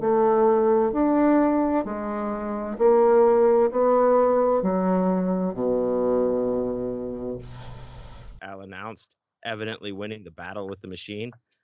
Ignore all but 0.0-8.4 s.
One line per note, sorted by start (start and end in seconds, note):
0.00 0.92 A3
0.92 1.84 D4
1.84 2.77 G#3
2.78 3.70 A#3
3.71 4.62 B3
4.62 5.53 F#3
5.53 7.38 B2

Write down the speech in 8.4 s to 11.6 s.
Al announced, evidently winning the battle with the machine.